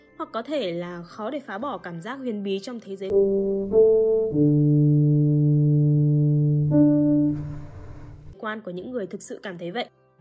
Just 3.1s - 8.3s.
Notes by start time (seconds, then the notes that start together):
3.10 G3
3.71 A3
4.31 D3
6.71 D4